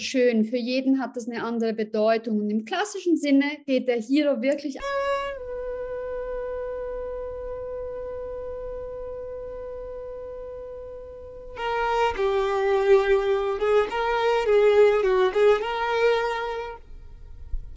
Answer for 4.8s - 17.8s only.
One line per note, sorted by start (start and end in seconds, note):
4.80 5.37 C#5
5.37 11.57 B4
11.57 12.14 A#4
12.16 13.58 G4
13.58 13.87 G#4
13.90 14.45 A#4
14.45 15.03 G#4
15.03 15.32 F#4
15.33 15.61 G#4
15.61 16.76 A#4